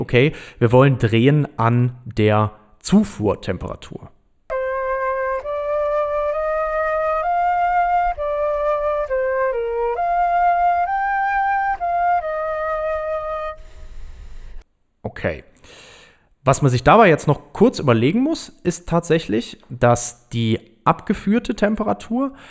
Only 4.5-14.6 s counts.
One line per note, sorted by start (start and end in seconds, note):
4.50 5.41 C5
5.43 6.32 D5
6.32 7.22 D#5
7.22 8.13 F5
8.17 9.07 D5
9.08 9.52 C5
9.52 9.95 A#4
9.95 10.86 F5
10.86 11.76 G5
11.79 12.20 F5
12.20 13.57 D#5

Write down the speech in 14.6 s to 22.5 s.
Okay. Was man sich dabei jetzt noch kurz überlegen muss, ist tatsächlich, dass die abgeführte Temperatur,